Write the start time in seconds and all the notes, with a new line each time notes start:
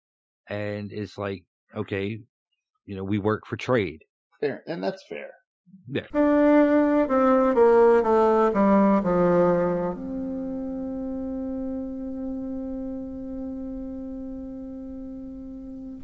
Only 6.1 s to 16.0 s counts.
6.13 D4
7.08 C4
7.55 A#3
8.03 A3
8.53 G3
9.03 F3
9.94 C4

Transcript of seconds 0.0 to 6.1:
and it's like, okay, you know, we work for trade. Fair. And that's fair.